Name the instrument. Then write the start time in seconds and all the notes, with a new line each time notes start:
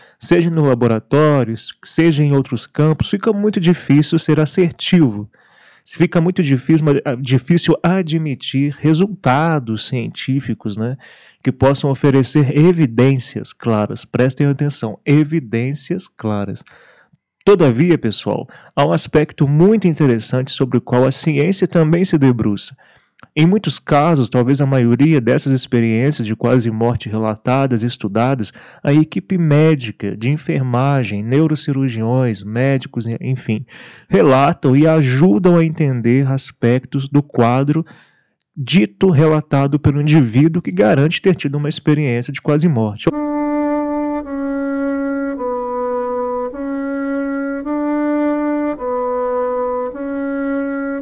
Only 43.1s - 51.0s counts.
bassoon
43.10 D4
44.23 C#4
45.36 B3
46.52 C#4
47.63 D4
48.78 B3
49.93 C#4